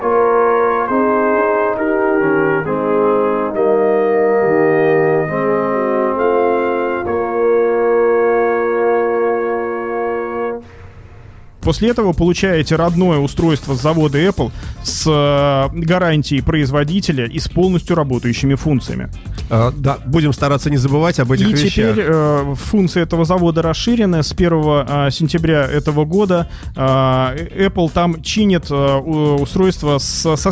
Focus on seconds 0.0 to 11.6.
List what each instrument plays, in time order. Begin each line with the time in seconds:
0.00 tuba A#3, trombone F4, horn A#4, trumpet C#5
0.87 tuba C4, trombone D#4, horn G#4, trumpet C5
1.33 tuba C#4
1.76 tuba D#4, horn G4, trumpet A#4
2.19 tuba D#3, trombone C#4
2.65 tuba G#3, trombone C4, horn D#4, trumpet G#4
3.53 tuba G3, trombone A#3, trumpet D#5
4.38 tuba D#3, horn G4
5.27 tuba G#3, trombone C4, horn G#4
5.72 horn F#4
6.15 tuba A3, horn F4, trumpet F5
7.05 tuba A#3, trombone A#3, trumpet C#5